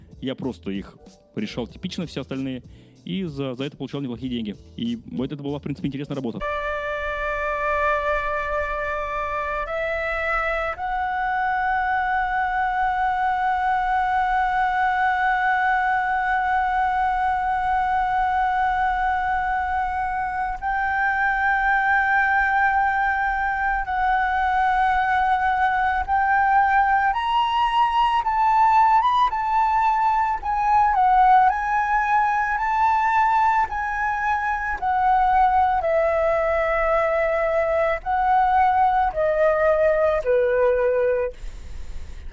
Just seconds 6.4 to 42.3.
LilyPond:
\new Staff \with { instrumentName = "flute" } { \time 4/4 \tempo 4 = 55 d''2. e''4 | fis''1~ | fis''1~ | fis''4 g''2. |
fis''2 g''4 ais''4 | a''8. b''16 a''4 gis''8 fis''8 gis''4 | a''4 gis''4 fis''4 e''4~ | e''4 fis''4 dis''4 b'4 | }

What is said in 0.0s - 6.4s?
я просто их решал типично, все остальные, и за, за это получал неплохие деньги. И вот это была, в принципе, интересная работа.